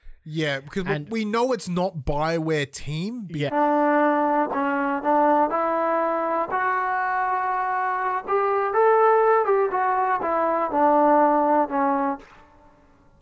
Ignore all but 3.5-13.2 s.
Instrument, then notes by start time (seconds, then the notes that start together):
trombone
3.50 D4
4.53 C#4
5.02 D4
5.49 E4
6.50 F#4
8.27 G4
8.73 A4
9.45 G4
9.71 F#4
10.21 E4
10.71 D4
11.68 C#4